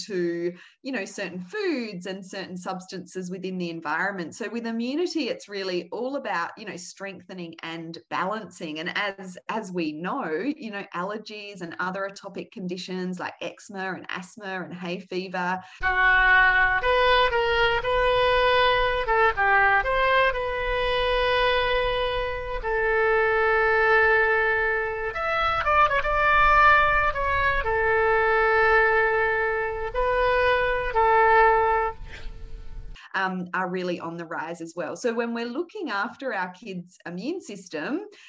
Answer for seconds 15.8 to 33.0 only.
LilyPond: \new Staff \with { instrumentName = "oboe" } { \time 4/4 \tempo 4 = 119 fis'2 b'4 ais'4 | b'2~ b'8 a'8 g'4 | c''4 b'2.~ | b'4. a'2~ a'8~ |
a'2~ a'8 e''4 d''8 | cis''16 d''2~ d''16 cis''4 a'8~ | a'1 | b'2 a'2 | }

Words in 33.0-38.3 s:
um, are really on the rise as well. So when we're looking after our kids immune system